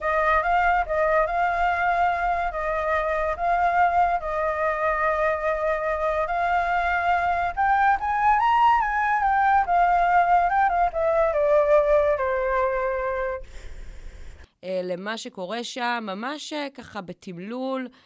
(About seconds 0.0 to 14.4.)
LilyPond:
\new Staff \with { instrumentName = "flute" } { \time 4/4 \tempo 4 = 143 dis''4 f''4 dis''4 f''4~ | f''2 dis''2 | f''2 dis''2~ | dis''2. f''4~ |
f''2 g''4 gis''4 | ais''4 gis''4 g''4 f''4~ | f''4 g''8 f''8 e''4 d''4~ | d''4 c''2. | }